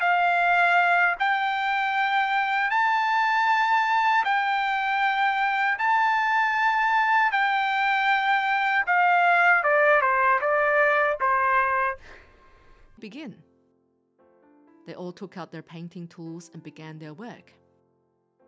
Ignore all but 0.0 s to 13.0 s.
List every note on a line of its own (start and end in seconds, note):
0.00 1.15 F5
1.19 2.70 G5
2.70 4.24 A5
4.24 5.78 G5
5.78 7.31 A5
7.31 8.85 G5
8.86 9.63 F5
9.63 10.01 D5
10.01 10.39 C5
10.41 11.17 D5
11.20 11.97 C5